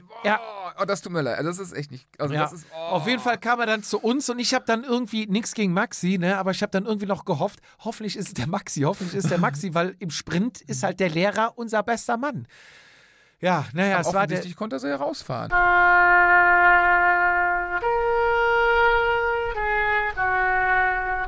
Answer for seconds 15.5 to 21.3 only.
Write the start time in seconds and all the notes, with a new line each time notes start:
15.50 F4
17.81 A#4
19.55 G#4
20.16 F#4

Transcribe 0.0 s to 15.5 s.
Boah, ja. Oh, das tut mir leid. Das ist echt nicht. Also Ja. das ist, oh. Auf jeden Fall kam er dann zu uns und ich habe dann irgendwie nichts gegen Maxi, ne, aber ich habe dann irgendwie noch gehofft, hoffentlich ist es der Maxi, hoffentlich ist der Maxi, weil im Sprint ist halt der Lehrer unser bester Mann. Ja, naja, es war der, konnte er sie herausfahren.